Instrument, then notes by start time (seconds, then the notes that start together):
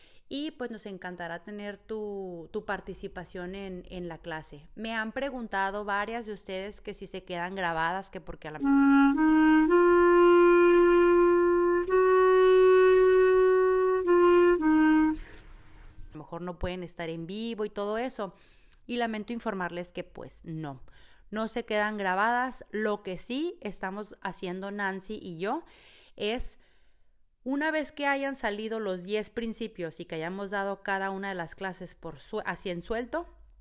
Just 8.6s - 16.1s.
clarinet
8.60 C#4
9.13 D#4
9.67 F4
11.87 F#4
14.04 F4
14.58 D#4